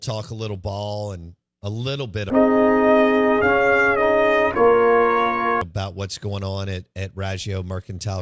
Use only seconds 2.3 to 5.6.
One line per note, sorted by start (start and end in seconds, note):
2.30 3.41 C4
2.30 3.42 D#4
2.30 4.55 G#4
2.30 3.41 D#5
3.41 4.53 C#4
3.41 3.98 C#4
3.41 3.96 F5
3.96 4.54 D#4
3.96 4.52 D#5
4.54 5.61 A#3
4.54 5.61 F4
4.54 5.61 A#4
4.54 5.61 C#5